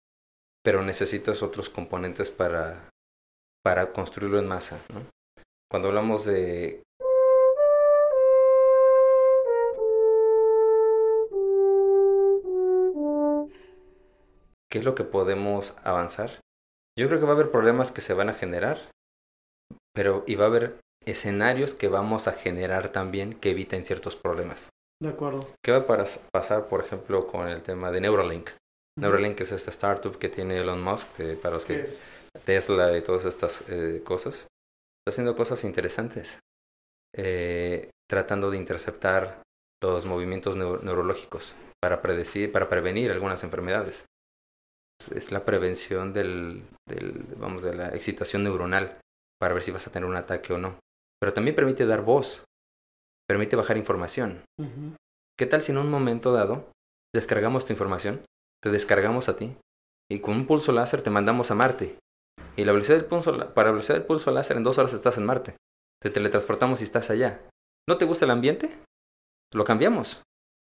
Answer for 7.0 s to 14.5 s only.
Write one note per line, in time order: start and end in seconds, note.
7.00 7.56 C5
7.56 8.10 D5
8.10 9.45 C5
9.45 9.73 A#4
9.77 11.30 A4
11.31 12.42 G4
12.43 12.93 F#4
12.93 13.49 D4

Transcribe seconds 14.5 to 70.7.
qué es lo que podemos avanzar, yo creo que va a haber problemas que se van a generar, pero y va a haber escenarios que vamos a generar también que eviten ciertos problemas. De acuerdo. ¿Qué va a pas- pasar, por ejemplo, con el tema de Neuralink? Neuralink es esta startup que tiene Elon Musk, que para los ¿Qué que es? Tesla y todas estas eh, cosas, está haciendo cosas interesantes, eh, tratando de interceptar los movimientos neu- neurológicos para predecir, para prevenir algunas enfermedades. Es la prevención del, del, vamos, de la excitación neuronal para ver si vas a tener un ataque o no. Pero también permite dar voz, permite bajar información. ¿Qué tal si en un momento dado descargamos tu información, te descargamos a ti y con un pulso láser te mandamos a Marte? Y la velocidad del pulso, para la velocidad del pulso láser en dos horas estás en Marte. Te teletransportamos y estás allá. ¿No te gusta el ambiente? Lo cambiamos.